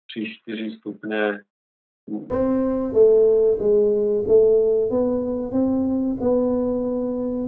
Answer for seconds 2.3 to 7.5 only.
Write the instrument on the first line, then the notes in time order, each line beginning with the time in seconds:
tuba
2.30 C4
2.93 A3
3.59 G#3
4.27 A3
4.90 B3
5.52 C4
6.20 B3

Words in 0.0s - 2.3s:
3-4 stupně